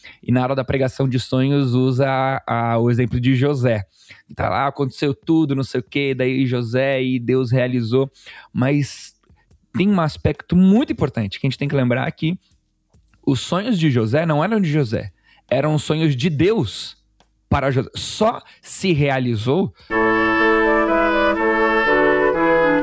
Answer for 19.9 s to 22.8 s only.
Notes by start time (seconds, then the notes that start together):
19.90 A2 E4 A4 C#5
20.38 A3
20.64 D5
20.87 G#3 B4 E5
21.12 D5
21.34 A3 A4 C#5
21.84 D3 F#4 B4
22.33 E3 E4 G#4
22.62 D4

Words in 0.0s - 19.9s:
E na hora da pregação de sonhos usa a, a, o exemplo de José. Tá lá, aconteceu tudo, não sei o que, daí José e Deus realizou. Mas tem um aspecto muito importante que a gente tem que lembrar que os sonhos de José não eram de José, eram sonhos de Deus para José. Só se realizou,